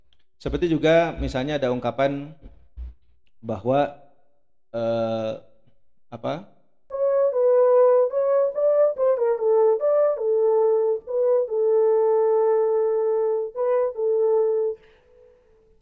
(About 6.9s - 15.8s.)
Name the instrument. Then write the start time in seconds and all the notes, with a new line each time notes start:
horn
6.90 C#5
7.32 B4
8.10 C#5
8.54 D5
8.96 C5
9.17 A#4
9.38 A4
9.80 D5
10.17 A4
11.07 B4
11.47 A4
13.54 B4
13.95 A4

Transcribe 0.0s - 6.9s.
Seperti juga misalnya ada ungkapan bahwa eh, apa?